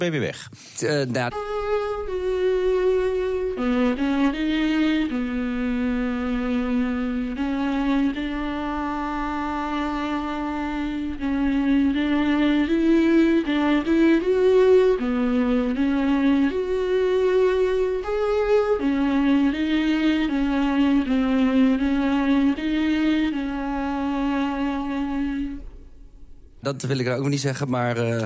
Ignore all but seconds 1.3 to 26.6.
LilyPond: \new Staff \with { instrumentName = "viola" } { \time 4/4 \tempo 4 = 79 gis'4 fis'2 b8 cis'8 | dis'4 b2. | cis'4 d'2.~ | d'4 cis'4 d'4 e'4 |
d'8 e'8 fis'4 b4 cis'4 | fis'2 gis'4 cis'4 | dis'4 cis'4 c'4 cis'4 | dis'4 cis'2. | }